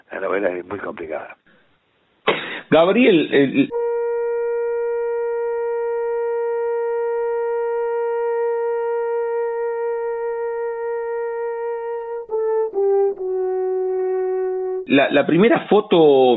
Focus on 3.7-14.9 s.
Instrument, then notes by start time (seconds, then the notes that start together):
horn
3.70 A#4
12.29 A4
12.73 G4
13.16 F#4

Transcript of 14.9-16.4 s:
la, la, primera foto